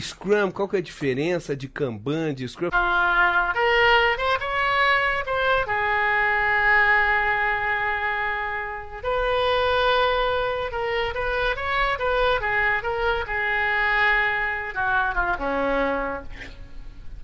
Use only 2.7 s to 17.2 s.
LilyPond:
\new Staff \with { instrumentName = "oboe" } { \time 4/4 \tempo 4 = 142 f'2 ais'4. c''8 | cis''2 c''4 gis'4~ | gis'1~ | gis'2. b'4~ |
b'2. ais'4 | b'4 cis''4 b'4 gis'4 | ais'4 gis'2.~ | gis'8 fis'4 f'8 cis'2 | }